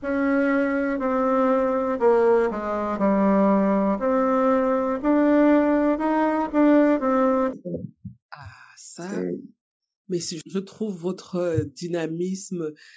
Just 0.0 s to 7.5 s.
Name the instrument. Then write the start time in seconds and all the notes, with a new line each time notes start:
bassoon
0.02 C#4
0.99 C4
2.00 A#3
2.50 G#3
2.98 G3
3.99 C4
5.02 D4
5.98 D#4
6.53 D4
7.00 C4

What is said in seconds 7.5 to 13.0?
Ah, ça, mais je trouve votre euh, dynamisme